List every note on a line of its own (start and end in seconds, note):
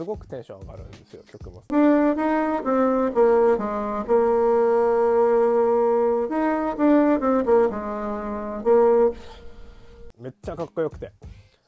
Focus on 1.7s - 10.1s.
1.70 2.16 D4
2.16 2.62 D#4
2.64 3.11 C4
3.14 3.57 A#3
3.57 4.04 G#3
4.07 6.29 A#3
6.29 6.75 D#4
6.77 7.20 D4
7.20 7.43 C4
7.45 7.69 A#3
7.70 8.63 G#3
8.63 9.10 A#3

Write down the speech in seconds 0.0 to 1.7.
すごくテンション上がるんですよ曲も。